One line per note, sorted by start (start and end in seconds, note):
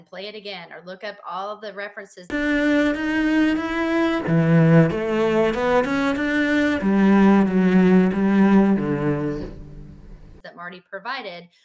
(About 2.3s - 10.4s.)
2.30 2.95 D4
2.95 3.56 D#4
3.56 4.21 E4
4.27 4.90 E3
4.90 5.53 A3
5.53 5.84 B3
5.84 6.15 C#4
6.15 6.80 D4
6.81 7.46 G3
7.46 8.10 F#3
8.12 8.76 G3
8.76 9.41 D3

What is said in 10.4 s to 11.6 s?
that Marty provided,